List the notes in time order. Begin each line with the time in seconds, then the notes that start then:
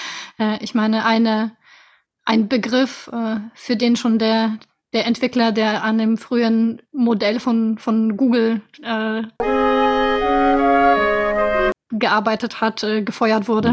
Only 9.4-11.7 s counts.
9.40 C4 G#4 D#5 G#5
10.19 C#4 F#5
10.57 C#5 F5
10.94 G#3 D#5
11.37 C5
11.54 F#4